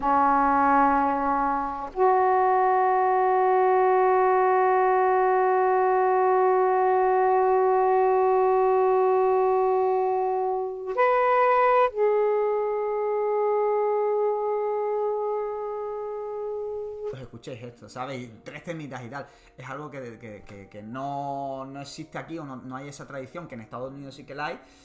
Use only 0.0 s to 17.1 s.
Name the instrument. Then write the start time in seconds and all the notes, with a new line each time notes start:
saxophone
0.00 C#4
1.93 F#4
10.95 B4
11.89 G#4